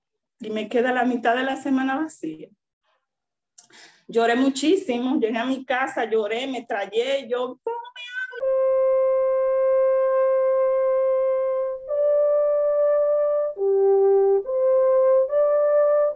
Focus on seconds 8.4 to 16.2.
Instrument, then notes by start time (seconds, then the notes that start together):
horn
8.40 C5
11.88 D5
13.57 G4
14.45 C5
15.28 D5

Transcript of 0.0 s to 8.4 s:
Y me queda la mitad de la semana vacía. Lloré muchísimo, llegué a mi casa, lloré, me trayé, yo, ¿cómo me hago?